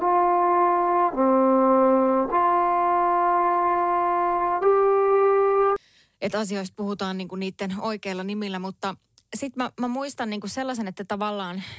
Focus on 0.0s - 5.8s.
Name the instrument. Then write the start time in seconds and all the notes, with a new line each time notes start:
trombone
0.00 F4
1.13 C4
2.30 F4
4.61 G4